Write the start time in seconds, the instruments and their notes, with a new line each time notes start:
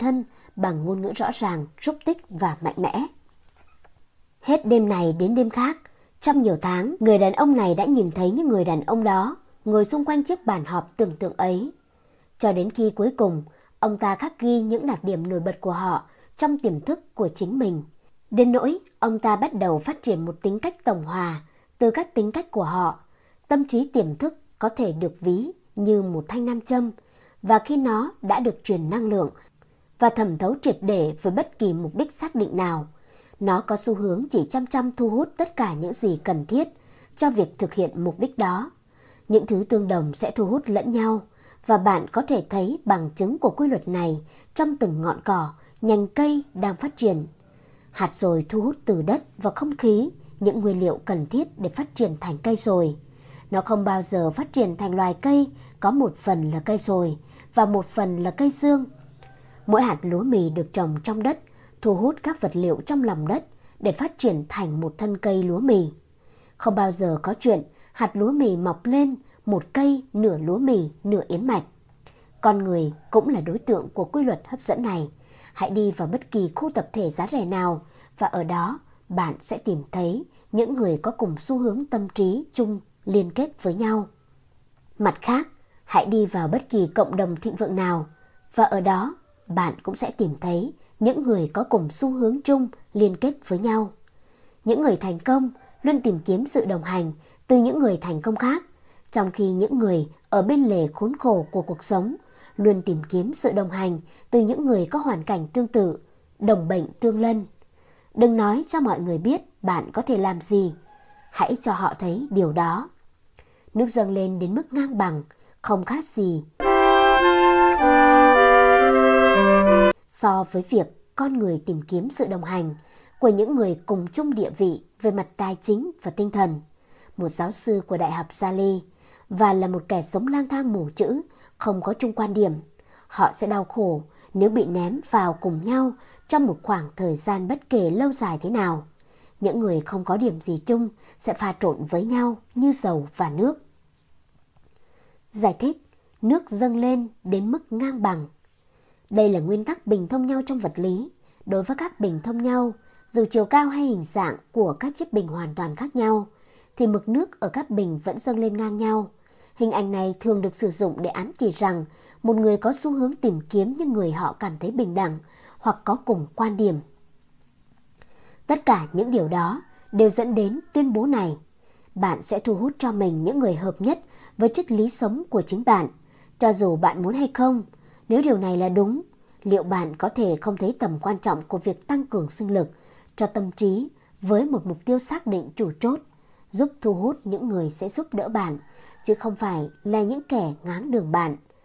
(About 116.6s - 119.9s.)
116.60 bassoon E4, clarinet G4, oboe C5, flute G5
117.17 clarinet F4, bassoon F4, flute A5
117.77 bassoon B3, clarinet D4, oboe D5, flute G5
118.34 clarinet G4, flute F5
118.78 bassoon C4
118.93 oboe C5, flute E5
119.34 bassoon G3, flute D5
119.65 clarinet F4, oboe B4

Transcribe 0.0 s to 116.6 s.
thân bằng ngôn ngữ rõ ràng, xúc tích và mạnh mẽ. Hết đêm này đến đêm khác, trong nhiều tháng, người đàn ông này đã nhìn thấy những người đàn ông đó ngồi xung quanh chiếc bàn họp tưởng tượng ấy. Cho đến khi cuối cùng, ông ta khắc ghi những đặc điểm nổi bật của họ trong tiềm thức của chính mình. Đến nỗi, ông ta bắt đầu phát triển một tính cách tổng hòa từ các tính cách của họ. Tâm trí tiềm thức có thể được ví như một thanh nam châm và khi nó đã được truyền năng lượng và thẩm thấu triệt để với bất kỳ mục đích xác định nào, nó có xu hướng chỉ chăm chăm thu hút tất cả những gì cần thiết cho việc thực hiện mục đích đó. Những thứ tương đồng sẽ thu hút lẫn nhau và bạn có thể thấy bằng chứng của quy luật này trong từng ngọn cỏ, nhành cây đang phát triển. Hạt rồi thu hút từ đất và không khí những nguyên liệu cần thiết để phát triển thành cây rồi. Nó không bao giờ phát triển thành loài cây có một phần là cây rồi và một phần là cây xương. Mỗi hạt lúa mì được trồng trong đất thu hút các vật liệu trong lòng đất để phát triển thành một thân cây lúa mì. Không bao giờ có chuyện hạt lúa mì mọc lên một cây nửa lúa mì nửa yến mạch. Con người cũng là đối tượng của quy luật hấp dẫn này. Hãy đi vào bất kỳ khu tập thể giá rẻ nào và ở đó bạn sẽ tìm thấy những người có cùng xu hướng tâm trí chung liên kết với nhau. Mặt khác, hãy đi vào bất kỳ cộng đồng thịnh vượng nào và ở đó bạn cũng sẽ tìm thấy những người có cùng xu hướng chung liên kết với nhau. Những người thành công luôn tìm kiếm sự đồng hành từ những người thành công khác, trong khi những người ở bên lề khốn khổ của cuộc sống luôn tìm kiếm sự đồng hành từ những người có hoàn cảnh tương tự, đồng bệnh tương lân. Đừng nói cho mọi người biết bạn có thể làm gì, hãy cho họ thấy điều đó. Nước dâng lên đến mức ngang bằng, không khác gì